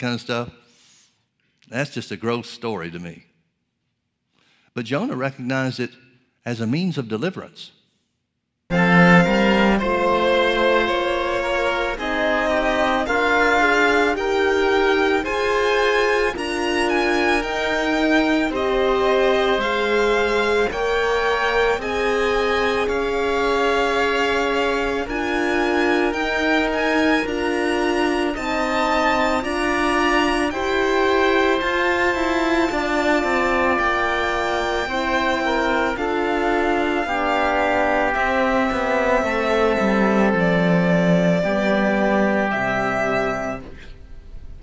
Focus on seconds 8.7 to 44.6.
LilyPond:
<<
  \new Staff \with { instrumentName = "violin" } { \time 4/4 \tempo 4 = 55 f''4 c''4 cis''4 dis''4 | f''4 g''4 gis''4 ais''8 gis''8 | g''4 dis''4 f''4 g''4 | gis''4 f''2 gis''4 |
g''8 gis''8 ais''4 a''4 ais''4 | g''4 a''2 g''4~ | g''4 f''2 e''4~ | e''4 d''2 e''4 | }
  \new Staff \with { instrumentName = "oboe" } { \time 4/4 a'8 ais'8 c''4. ais'8 gis'8 g'8 | f'4 ais'4 c''4 ais'4~ | ais'4 c''2 cis''4 | dis''4 cis''2 ais'4~ |
ais'2 dis''4 d''4 | c''2 d''2 | c''8 ais'8 a'4 g'2 | a'2 g'2 | }
  \new Staff \with { instrumentName = "horn" } { \time 4/4 c'4 f'2 dis'4 | ais'8 gis'8 g'4 gis'4 f'4 | dis'4 g'4 gis'4 ais'4 | gis'2. f'4 |
dis'4 f'4 dis'4 f'4 | g'4 f'2. | e'4 f'4 d'4 c'4~ | c'2 b4 g4 | }
  \new Staff \with { instrumentName = "cello" } { \time 4/4 f8 g8 a4 ais4 c'4 | d'4 dis'4 f'4 d'4 | dis'4 c'4 gis4 ais4 | c'4 cis'2 d'4 |
dis'4 d'4 c'4 d'4 | e'4 f'8 e'8 d'8 c'8 ais4 | c'4 d'4 b4 c'8 b8 | a8 g8 f4 g4 c4 | }
>>